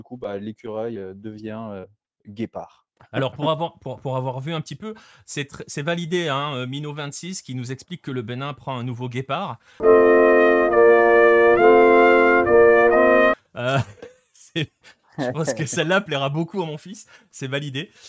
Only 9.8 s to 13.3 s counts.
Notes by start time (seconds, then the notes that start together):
9.80 A3 C4 F4 D#5
10.68 A#3 D5
11.56 A3 C4 F5
12.45 A#3 D5
12.90 C4 D#5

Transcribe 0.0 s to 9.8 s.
coup, bah, l'écureuil devient guépard. Alors, pour avoir, pour, avoir vu un petit peu, c'est validé, hein, euh, Mino26 qui nous explique que le Bénin prend un nouveau guépard.